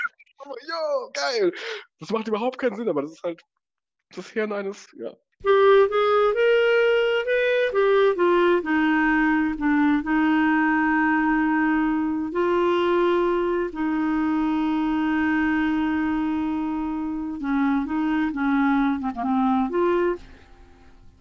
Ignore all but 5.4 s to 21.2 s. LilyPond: \new Staff \with { instrumentName = "clarinet" } { \time 4/4 \tempo 4 = 130 g'4 gis'4 ais'2 | b'4 g'4 f'4 dis'4~ | dis'4 d'4 dis'2~ | dis'2. f'4~ |
f'2 dis'2~ | dis'1~ | dis'2 cis'4 dis'4 | cis'4. c'16 ais16 c'4 f'4 | }